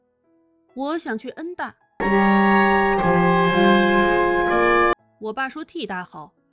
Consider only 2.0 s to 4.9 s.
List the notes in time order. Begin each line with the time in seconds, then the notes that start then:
2.00 G3 G4 C#5 A#5
2.96 F3 C5 G#5
3.50 G3 F4
3.98 G#3
4.49 A#3 D5